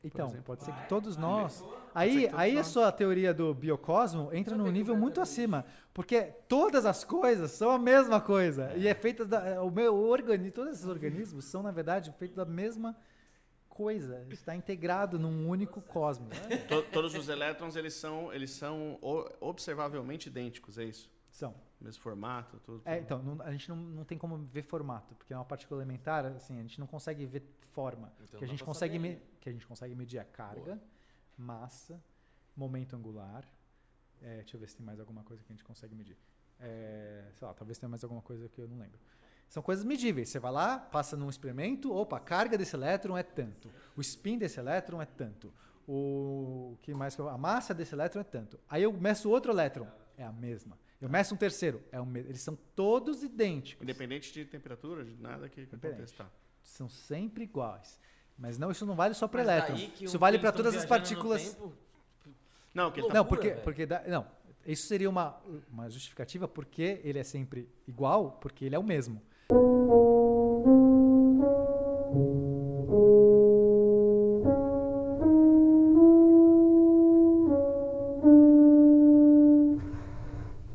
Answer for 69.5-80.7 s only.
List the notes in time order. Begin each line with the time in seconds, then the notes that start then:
69.50 B3
69.88 A#3
70.64 C4
71.39 C#4
72.12 C#3
72.90 G#3
74.44 C#4
75.20 D#4
75.94 E4
77.46 C#4
78.22 D4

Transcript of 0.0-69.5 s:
Então, pode ser que todos nós. ser Aí, aí a nós. sua teoria do biocosmo entra num nível muito acima. Porque todas as coisas são a mesma coisa. E é feita da. O meu organismo, todos esses organismos são, na verdade, feitos da mesma coisa. Está integrado num único cosmos. To- todos os elétrons, eles são, eles são observavelmente idênticos, é isso? São. Mesmo formato, tudo. É, então, não- a gente não, não tem como ver formato, porque é uma partícula elementar, assim, a gente não consegue ver forma. Então que, a gente consegue me- que a gente consegue medir a carga, massa, momento angular. É, deixa eu ver se tem mais alguma coisa que a gente consegue medir. É, sei lá, talvez tenha mais alguma coisa que eu não lembro. São coisas medíveis. Você vai lá, passa num experimento, opa, a carga desse elétron é tanto. O spin desse elétron é tanto. O que mais que eu- a massa desse elétron é tanto. Aí eu meço outro elétron, é a mesma. Eu meço um terceiro, é o mesmo. Eles são todos idênticos. Independente de temperatura, de nada que, aconteça. Tá. São sempre iguais. Mas não, isso não vale só para Mas elétron. daí que Isso um- vale para todas as partículas. tempo, Não, que ele tá Não, porque, velho. porque dá- não, isso seria uma, uma justificativa porque ele é sempre igual, porque ele é o mesmo.